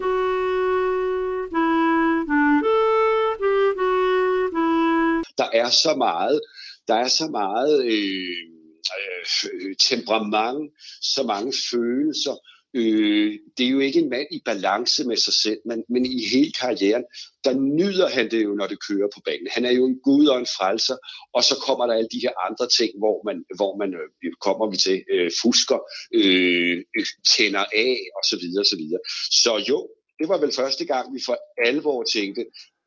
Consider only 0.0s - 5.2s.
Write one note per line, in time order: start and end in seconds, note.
0.00 1.48 F#4
1.51 2.26 E4
2.26 2.61 D4
2.61 3.36 A4
3.39 3.74 G4
3.74 4.49 F#4
4.51 5.23 E4